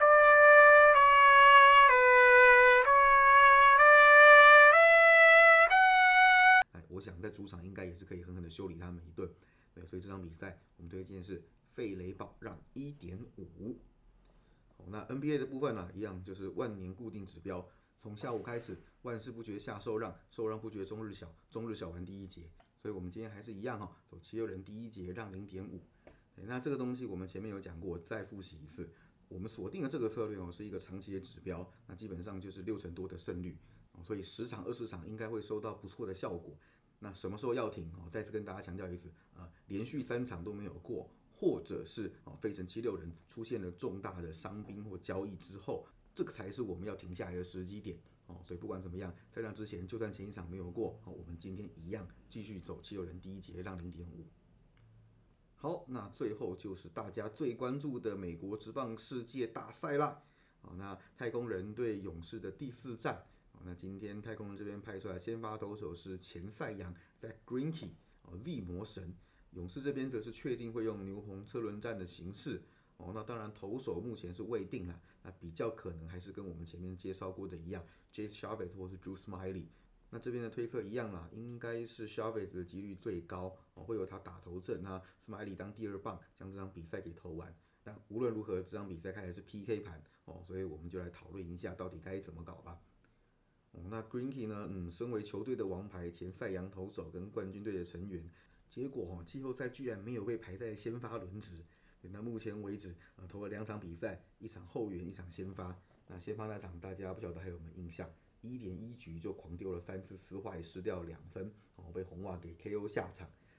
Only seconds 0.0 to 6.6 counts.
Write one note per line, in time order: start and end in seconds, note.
0.00 0.94 D5
0.94 1.88 C#5
1.88 2.84 B4
2.85 3.77 C#5
3.77 4.72 D5
4.72 5.67 E5
5.70 6.62 F#5